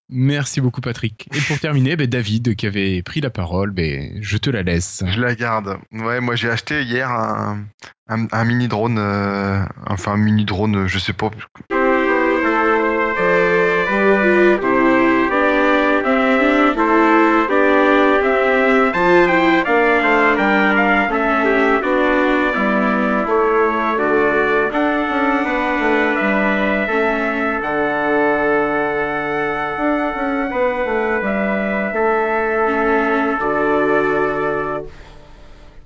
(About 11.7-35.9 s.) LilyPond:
<<
  \new Staff \with { instrumentName = "trumpet" } { \time 4/4 \tempo 4 = 83 c''2 d''2 | c''4 d''4 e''4 c''4 | d''4 e''4 a''8 g''8 f''4 | g''8 f''8 e''4 d''2 |
cis''4 d''4 fis''2 | e''2 fis''2~ | fis''2. e''4~ | e''2 d''2 | }
  \new Staff \with { instrumentName = "trumpet" } { \time 4/4 g'4 a'8 c''4. b'4 | g'2. a'4 | g'2 c''4 d''8 c''8 | ais'4 a'8 g'8 fis'4 e'4~ |
e'4 fis'4 a'4 b'4~ | b'4 a'2.~ | a'2 b'2 | a'1 | }
  \new Staff \with { instrumentName = "viola" } { \time 4/4 e'2 a'4 g'8 f'8 | e'4 d'4 c'8 d'8 e'4 | d'4 c'4 f'8 e'8 d'4~ | d'4 cis'4 d'4 b4 |
a2 d'2~ | d'4 cis'4 d'2~ | d'1~ | d'4 cis'4 fis'2 | }
  \new Staff \with { instrumentName = "bassoon" } { \time 4/4 c'8 b8 a4 f4 g4 | c4 b4 c'4 a4 | b4 c'4 f4 ais8 a8 | g4 a4 b4 g4 |
a4 d4 d'8 cis'8 b8 a8 | g4 a4 d2~ | d4 d'8 cis'8 b8 a8 g4 | a2 d2 | }
>>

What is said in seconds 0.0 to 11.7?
Merci beaucoup, Patrick. Et pour terminer, ben, David, qui avait pris la parole, ben, je te la laisse. Je la garde. Ouais, moi j'ai acheté hier un, un, un mini drone, euh, enfin un mini drone, je sais pas.